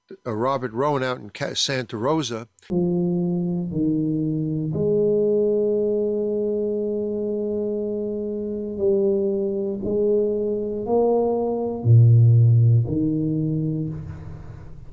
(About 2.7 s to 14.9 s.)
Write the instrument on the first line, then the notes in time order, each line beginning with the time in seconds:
tuba
2.70 F3
3.71 D#3
4.73 G#3
8.77 G3
9.84 G#3
10.85 A#3
11.83 A#2
12.87 D#3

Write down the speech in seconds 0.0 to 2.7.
uh, Robert Rowan out in Santa Rosa,